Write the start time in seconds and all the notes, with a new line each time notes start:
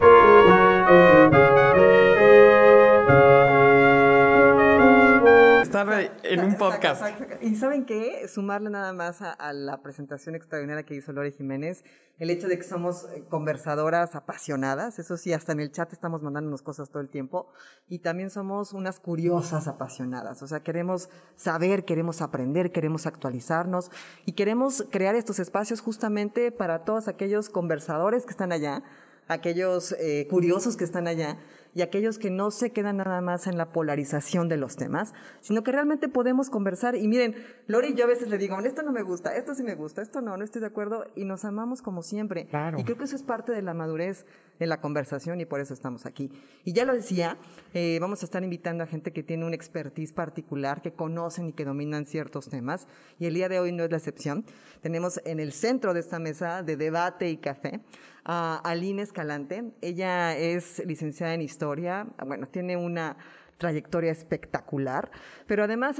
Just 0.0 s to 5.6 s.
0.00 A#3 F4 A#4 C#5
0.21 G#3
0.44 F#3 F#4
0.85 F3 C5 D#5
1.08 D#3
1.28 C#3 G#4 C#5 F5
1.55 F#5
1.73 F#3 A#4 D#5
2.15 G#3 G#4 C5
3.04 C#3 C#5 F5
3.47 C#4 G#4
4.34 C#4
4.57 D#5
4.78 C4 F5
5.20 A#3 A#4 G5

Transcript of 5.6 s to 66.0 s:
estar en un podcast. Y ¿saben qué? Sumarle nada más a, la presentación extraordinaria que hizo Lore Jiménez, el hecho de que somos eh, conversadoras apasionadas, eso sí, hasta en el chat estamos mandándonos cosas todo el tiempo, y también somos unas curiosas apasionadas, o sea, queremos saber, queremos aprender, queremos actualizarnos y queremos crear estos espacios justamente para todos aquellos conversadores que están allá aquellos eh, curiosos que están allá y aquellos que no se quedan nada más en la polarización de los temas, sino que realmente podemos conversar. Y miren, Lori, yo a veces le digo, esto no me gusta, esto sí me gusta, esto no, no estoy de acuerdo, y nos amamos como siempre. Y creo que eso es parte de la madurez de la conversación y por eso estamos aquí. Y ya lo decía, eh, vamos a estar invitando a gente que tiene un expertise particular, que conocen y que dominan ciertos temas, y el día de hoy no es la excepción. Tenemos en el centro de esta mesa de debate y café a Aline Escalante. Ella es licenciada en historia, bueno, tiene una trayectoria espectacular, pero además